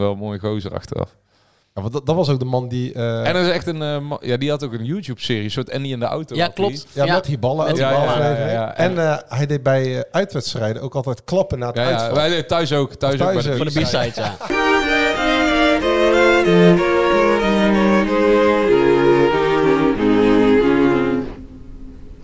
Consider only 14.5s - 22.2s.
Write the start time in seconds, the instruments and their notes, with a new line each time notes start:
14.50 cello D#4, viola G4, violin A#4 G5
14.81 cello D4, viola A#4
14.88 violin D#5
15.15 cello C4, viola D#4, violin F5
15.46 cello A#3, violin D5
15.79 cello A3, viola F4, violin C5 D#5
16.12 violin F5
16.44 cello F3, violin A4 D#5
16.76 cello A#3, violin A#4 C#5
17.12 cello G#3
17.39 cello G3, viola D#4, violin D#5
17.74 violin C#5
18.04 cello G#3, violin G#4 C5
18.66 cello C#3, viola F4, violin A#4
19.30 cello D#3, viola D#4, violin G4
19.62 viola C#4
19.94 cello G#2, viola C4, violin D#4 G#4
20.60 cello C#3, viola C#4, violin F4
20.91 viola C4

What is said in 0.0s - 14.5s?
wel een mooie gozer achteraf. Ja, want dat, dat was ook de man die... eh, En dat is echt een, eh, ja, die had ook een YouTube-serie, soort Annie in de auto. Ja, had die. klopt. ja, Ja, met die ballen. met ook die ballen. aflevering. Ja, ja, ja. En eh, hij deed bij eh, uitwedstrijden ook altijd klappen naar het Ja, wij deden thuis ook. Thuis, Thuis ook bij de B-side. Ja.